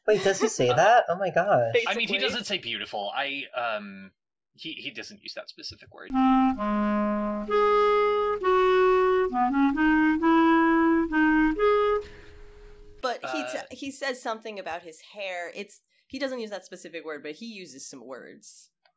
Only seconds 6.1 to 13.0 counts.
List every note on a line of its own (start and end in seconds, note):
6.10 6.55 C4
6.55 7.46 G#3
7.47 8.38 G#4
8.41 9.29 F#4
9.29 9.49 B3
9.49 9.72 C#4
9.73 10.18 D#4
10.18 11.08 E4
11.08 11.53 D#4
11.55 12.00 G#4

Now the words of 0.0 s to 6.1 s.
Wait, does he say that? Oh my gosh. Basically. I mean, he doesn't say beautiful. I um, he he doesn't use that specific word.